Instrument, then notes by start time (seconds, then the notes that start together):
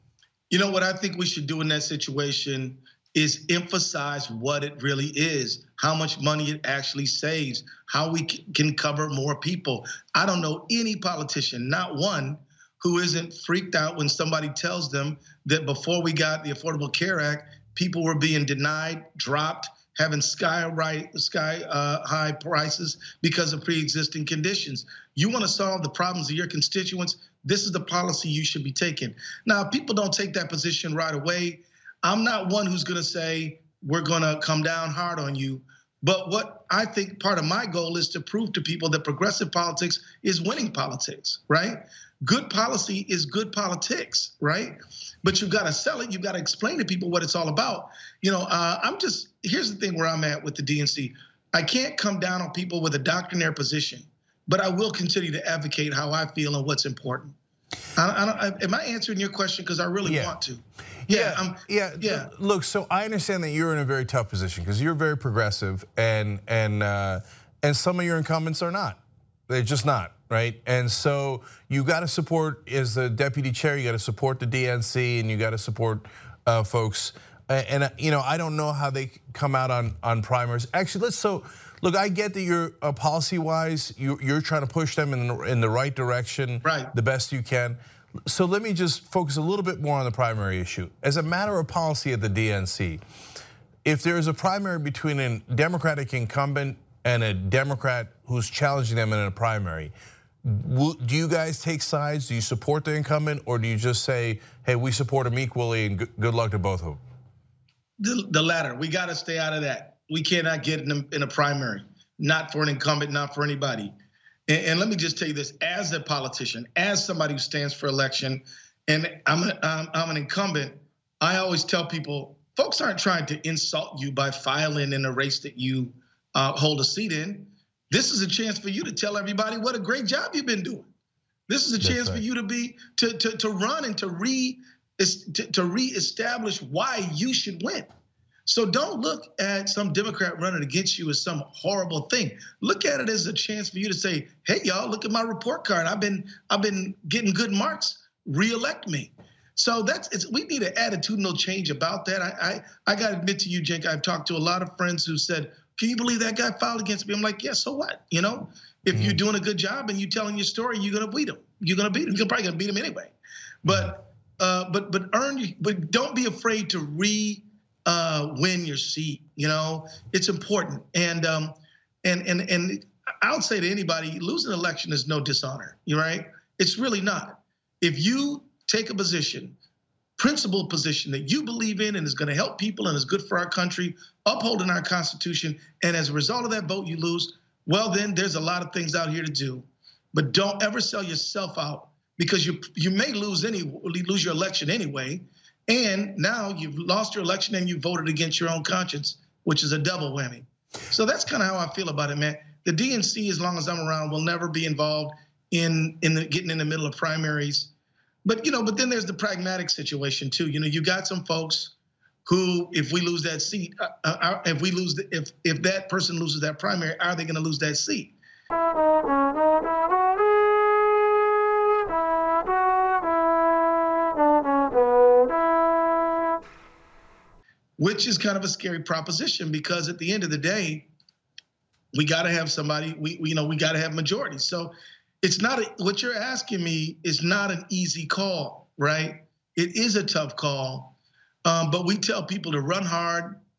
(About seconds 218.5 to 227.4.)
trombone
218.50 E4
218.75 D#4
219.06 C#4
219.34 D#4
219.63 E4
219.89 F#4
220.17 G#4
221.89 E4
222.46 F#4
223.02 E4
224.15 D4
224.43 C#4
224.73 B3
225.28 E4